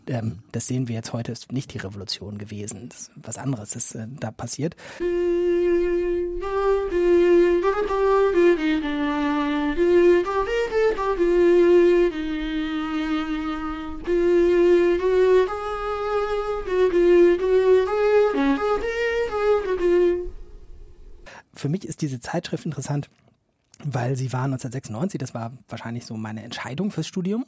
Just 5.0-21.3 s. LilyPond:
\new Staff \with { instrumentName = "viola" } { \time 4/4 \tempo 4 = 126 f'2. g'4 | f'4. g'16 gis'16 g'4 f'8 dis'8 | d'2 f'4 g'8 ais'8 | a'8 g'8 f'2 dis'4~ |
dis'2. f'4~ | f'4 fis'4 gis'2~ | gis'8 fis'8 f'4 fis'4 gis'4 | cis'8 gis'8 ais'4 gis'8. fis'16 f'4 | }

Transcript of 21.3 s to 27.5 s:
Für mich ist diese Zeitschrift interessant, weil sie war 1996, das war wahrscheinlich so meine Entscheidung fürs Studium.